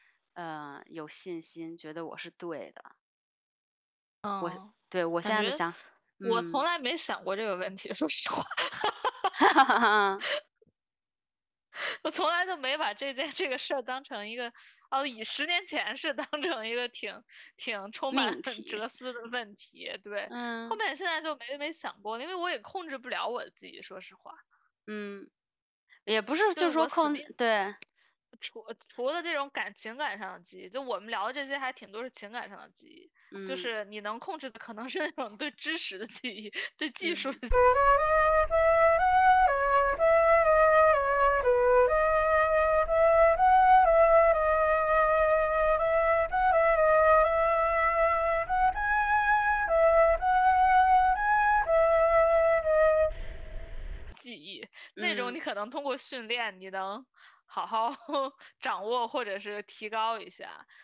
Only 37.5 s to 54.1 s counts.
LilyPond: \new Staff \with { instrumentName = "flute" } { \time 4/4 \tempo 4 = 123 b'8 cis''8 dis''4 e''4 fis''4 | cis''4 e''4 dis''4 cis''4 | b'4 dis''2 e''4 | fis''4 e''4 dis''2~ |
dis''4 e''4 fis''8 e''8 dis''4 | e''2~ e''8 fis''8 gis''4~ | gis''4 e''4 fis''2 | gis''4 e''2 dis''4 | }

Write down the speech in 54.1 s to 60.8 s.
记忆，那种你可能通过训练你能好好掌握或者是提高一下。